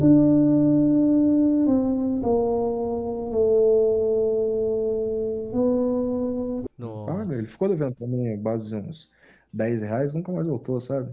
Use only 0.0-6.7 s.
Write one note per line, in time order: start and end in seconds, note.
0.00 1.66 D4
1.66 2.21 C4
2.22 3.31 A#3
3.31 5.53 A3
5.53 6.64 B3